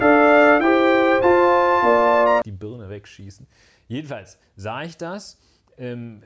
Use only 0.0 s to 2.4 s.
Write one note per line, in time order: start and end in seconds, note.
0.00 0.59 D4
0.00 0.61 A4
0.00 0.62 D5
0.00 0.60 F5
0.59 1.19 E4
0.59 1.22 G4
0.59 1.83 C5
0.59 1.21 G5
1.21 2.42 F4
1.21 1.82 F4
1.21 2.26 A5
1.82 2.42 A#3
1.82 2.42 D5
2.26 2.41 A#5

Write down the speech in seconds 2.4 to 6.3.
die Birne wegschießen. Jedenfalls sah ich das. Ähm,